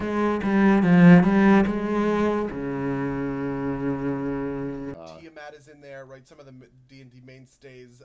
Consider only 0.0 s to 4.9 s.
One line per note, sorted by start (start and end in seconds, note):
0.00 0.40 G#3
0.43 0.82 G3
0.82 1.23 F3
1.23 1.64 G3
1.66 2.48 G#3
2.50 4.94 C#3